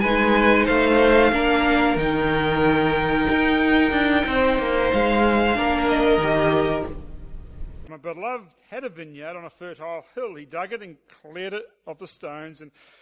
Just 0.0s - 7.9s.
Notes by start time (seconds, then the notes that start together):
0.00 G#3 D#4 B4 G#5
0.65 A3 C5 F5
1.32 A#3 D4 A#4
1.96 D#3 D#4 G5
3.29 D#4
3.91 D4
4.25 C4 C5
4.58 A#3
4.92 G#3 F5
5.54 A#3 D4 A#4
5.88 D#5
6.17 D#3 G4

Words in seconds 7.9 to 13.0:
My beloved had a vineyard on a fertile hill. He dug it and cleared it of the stones and